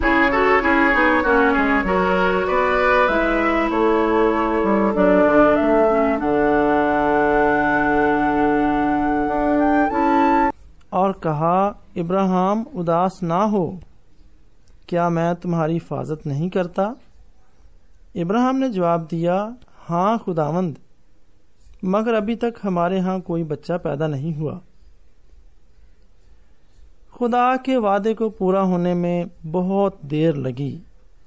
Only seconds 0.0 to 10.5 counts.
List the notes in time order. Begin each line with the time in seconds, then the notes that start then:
0.00 C#3 E4 G#4 C#5
0.31 F#4 A4
0.60 C#4 E4 G#4
0.92 B3 D#4
1.23 A#3 C#4 F#4
1.52 G#3 G#4
1.83 F#3 F#4 A#4
2.46 B3 B4 D5
3.07 G#3 E4 E5
3.69 A3 A4 C#5
4.63 G3
4.93 F#3 D4 D5
5.25 D3
5.55 A3 E5
5.89 C#4
6.17 D3 D4 F#5
9.27 D4
9.59 G5
9.89 C#4 E4 A5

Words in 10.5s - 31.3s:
और कहा, इब्राहिम, उदास ना हो। क्या मैं तुम्हारी हिफाजत नहीं करता? इब्राहिम ने जवाब दिया हाँ खुदावंद। मगर अभी तक हमारे यहाँ कोई बच्चा पैदा नहीं हुआ। खुदा के वादे को पूरा होने में बहुत देर लगी।